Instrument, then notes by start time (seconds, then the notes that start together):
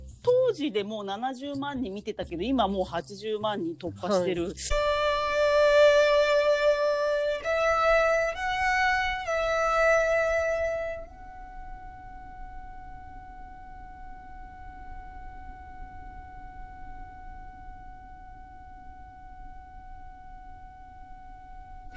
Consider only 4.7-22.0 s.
violin
4.70 D5
7.44 E5
8.34 F#5
9.25 E5
11.06 F#5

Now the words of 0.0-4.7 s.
当時でもう70万人見てたけど、今もう80万人突破してる